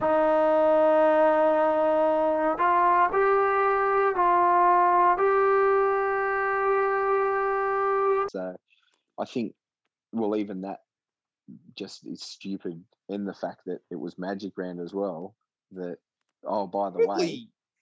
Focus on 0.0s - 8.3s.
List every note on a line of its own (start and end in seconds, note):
0.00 2.58 D#4
2.58 3.09 F4
3.12 4.15 G4
4.15 5.17 F4
5.17 8.28 G4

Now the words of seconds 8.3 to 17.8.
So, I think well, even that just is stupid in the fact that it was Magic Round as well. That oh, by the way, probably,